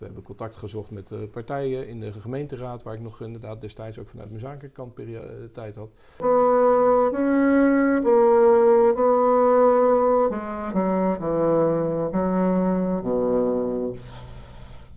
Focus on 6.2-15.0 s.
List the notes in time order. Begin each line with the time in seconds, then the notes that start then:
6.20 B3
7.11 C#4
8.03 A#3
8.94 B3
10.29 G#3
10.73 F#3
11.18 E3
12.12 F#3
13.01 B2